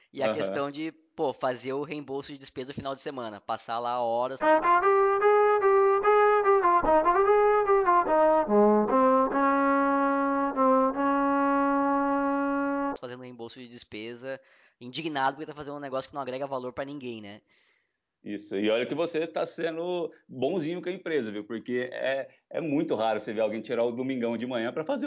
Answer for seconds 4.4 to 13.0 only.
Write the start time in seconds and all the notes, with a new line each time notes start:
4.41 D#4
4.63 F4
4.82 G4
5.21 G#4
5.61 G4
6.03 G#4
6.44 G4
6.62 F4
6.85 D#4
7.04 F4
7.15 G4
7.25 G#4
7.65 G4
7.85 F4
8.07 D#4
8.47 G#3
8.90 C4
9.32 C#4
10.54 C4
10.94 C#4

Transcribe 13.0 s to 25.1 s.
fazendo reembolso de despesa, indignado porque tá fazendo um negócio que não agrega valor para ninguém, né? Isso, e olha que você está sendo bonzinho com a empresa, viu? Porque é, é muito raro você ver alguém tirar o domingão de manhã para fazer